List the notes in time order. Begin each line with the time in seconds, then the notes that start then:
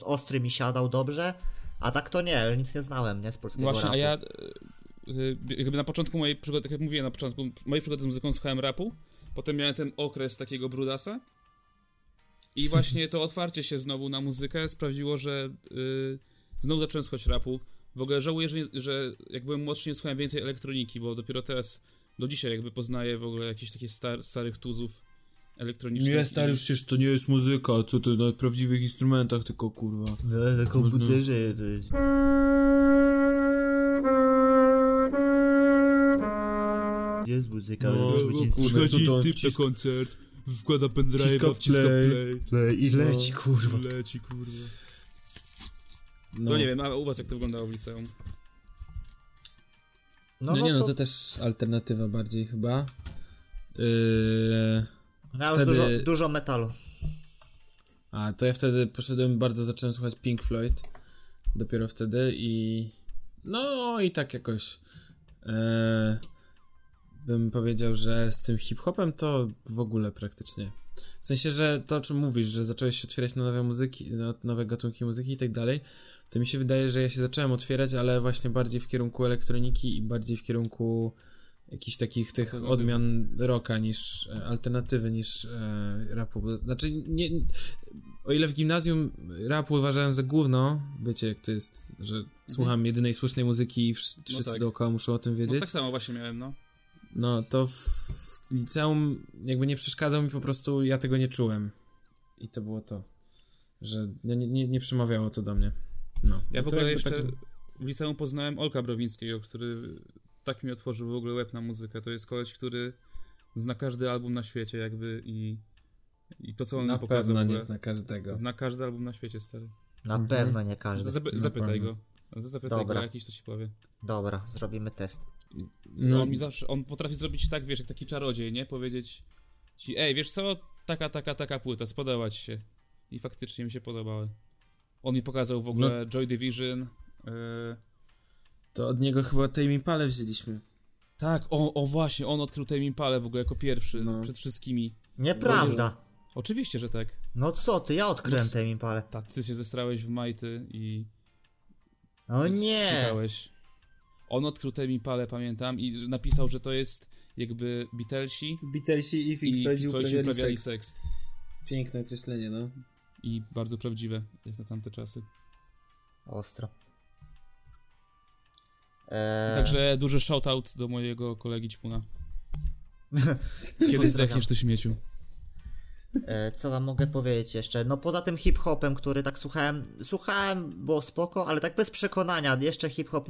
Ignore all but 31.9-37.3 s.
31.92 C#4
34.02 C4
35.11 C#4
36.19 G#3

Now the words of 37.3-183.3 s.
jest muzyka, No, ale no, kurde, co to typ na wciska- koncert, wkłada pendrive'a, wciska play. play, i leci, kurwa. leci kurwa. No, No nie wiem, a u was jak to wyglądało w liceum? No, nie, no to też alternatywa bardziej chyba. Yy... Miałem wtedy- dużo, dużo metalu. A, to ja wtedy poszedłem, bardzo zacząłem słuchać Pink Floyd. Dopiero wtedy i... No i tak jakoś... E, bym powiedział, że z tym hip-hopem to w ogóle praktycznie. W sensie, że to o czym mówisz, że zacząłeś się otwierać na nowe muzyki, na nowe gatunki muzyki i tak dalej, to mi się wydaje, że ja się zacząłem otwierać, ale właśnie bardziej w kierunku elektroniki i bardziej w kierunku jakichś takich tych odmian rocka niż e, alternatywy niż e, rapu. Znaczy, nie, o ile w gimnazjum rap uważałem za gówno, wiecie jak to jest, że słucham jedynej słusznej muzyki i wsz- wszyscy tak. dookoła muszą o tym No wiedzieć, tak samo właśnie miałem, no. no to w liceum jakby nie przeszkadzał mi po prostu, ja tego nie czułem. I to było to, że nie, nie, nie przemawiało to do mnie. No. Ja w ogóle jeszcze tak- w liceum poznałem Olka Browińskiego, który tak mi otworzył w ogóle łeb na muzykę. To jest koleś, który zna każdy album na świecie jakby i, i to co on na pokazał pewno w nie zna każdego. Zna każdy album na świecie, stary. Na Mhm. pewno nie każdy. Zap- Na zapytaj pewno. go. Zapytaj Dobra. go jakiś, to ci powie. Dobra, zrobimy test. No. No, On mi zawsze, on potrafi zrobić tak, wiesz, jak taki czarodziej, nie? Powiedzieć ci, ej, wiesz co, taka, taka, taka płyta, spodoba ci się. I faktycznie mi się podobały. On mi pokazał w ogóle Joy Division. Yy, to od niego chyba tej Impale wzięliśmy. tak, o, o właśnie, on odkrył Tame Impale w ogóle jako pierwszy, No. przed wszystkimi. Nieprawda. Oczywiście, że tak. No co ty, ja odkryłem No te impale. Ta, ty się zestrałeś w majty i No nie. strzykałeś. On odkrył Tame Impale, pamiętam, i napisał, że to jest jakby Beatlesi Beatlesi i i Pink Floydzi uprawiali seks. Piękne określenie, no. I bardzo prawdziwe, jak na tamte czasy. Ostro. Eee, Także duży shoutout do mojego kolegi Ćpuna. Kiedy zdechniesz, to śmieciu. E, co wam mogę powiedzieć jeszcze? No poza tym hip-hopem, który tak słuchałem, słuchałem, było spoko, ale tak bez przekonania. Jeszcze hip-hop